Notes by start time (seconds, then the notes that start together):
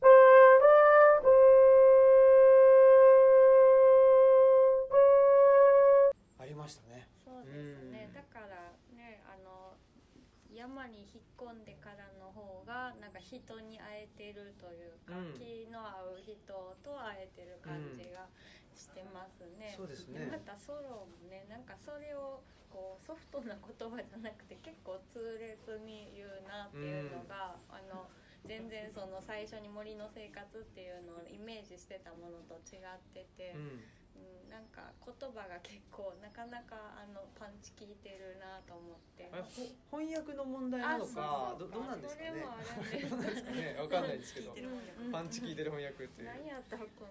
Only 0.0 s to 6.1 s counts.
0.02 C5
0.60 D5
1.23 C5
4.90 C#5